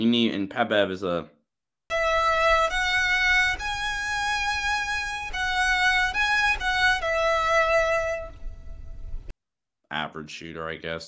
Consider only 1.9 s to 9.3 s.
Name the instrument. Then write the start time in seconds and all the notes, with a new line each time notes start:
violin
1.90 E5
2.70 F#5
3.59 G#5
5.33 F#5
6.13 G#5
6.60 F#5
7.01 E5